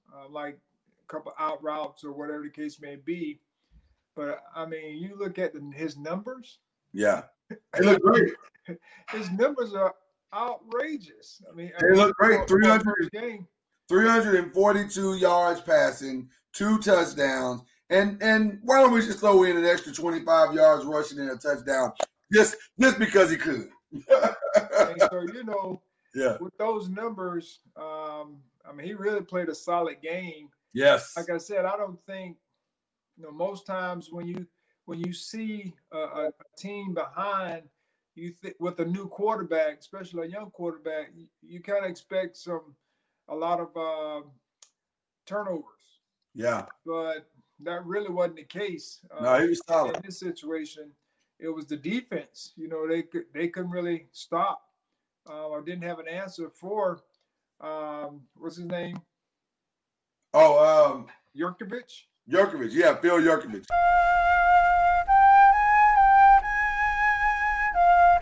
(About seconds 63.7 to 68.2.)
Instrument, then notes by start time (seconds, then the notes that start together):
flute
63.70 F5
65.07 G5
65.52 G#5
65.95 G5
66.41 G#5
67.74 F5